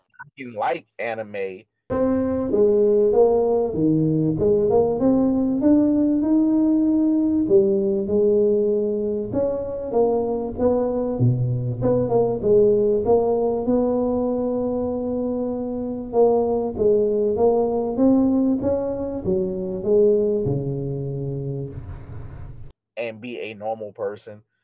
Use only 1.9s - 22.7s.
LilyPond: \new Staff \with { instrumentName = "tuba" } { \time 4/4 \tempo 4 = 97 c'4 gis4 ais4 dis4 | gis8 ais8 c'4 d'4 dis'4~ | dis'4 g4 gis2 | cis'4 ais4 b4 b,4 |
b8 ais8 gis4 ais4 b4~ | b2. ais4 | gis4 ais4 c'4 cis'4 | fis4 gis4 cis2 | }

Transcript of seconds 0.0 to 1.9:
I can like anime